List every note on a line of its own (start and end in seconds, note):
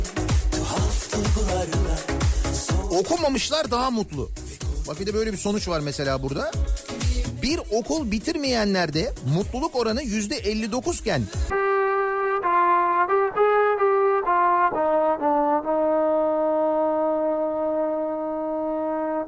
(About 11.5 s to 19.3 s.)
11.50 12.42 G4
12.42 13.08 F4
13.08 13.31 G4
13.35 13.77 G#4
13.77 14.23 G4
14.25 14.71 F4
14.74 15.19 D#4
15.19 15.63 D4
15.63 19.27 D#4